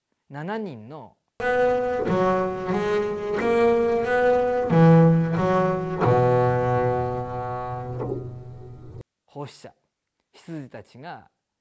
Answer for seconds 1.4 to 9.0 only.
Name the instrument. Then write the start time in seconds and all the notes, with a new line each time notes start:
double bass
1.40 B3
2.08 F#3
2.72 G#3
3.40 A#3
4.04 B3
4.70 E3
5.37 F#3
6.03 B2